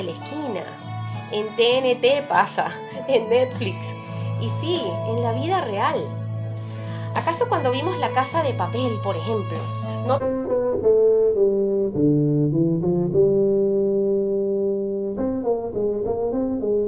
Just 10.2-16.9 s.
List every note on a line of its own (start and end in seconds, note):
10.20 10.48 C4
10.48 10.77 B3
10.82 11.35 A3
11.35 11.93 G3
11.94 12.52 D3
12.52 12.81 E3
12.81 13.10 F3
13.12 15.16 G3
15.17 15.43 C4
15.43 15.72 A#3
15.74 16.03 G#3
16.05 16.32 A#3
16.32 16.61 C4
16.61 16.88 G#3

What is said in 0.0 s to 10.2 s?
la esquina, en TNT pasa, en Netflix y sí, en la vida real. ¿Acaso cuando vimos la casa de papel, por ejemplo, no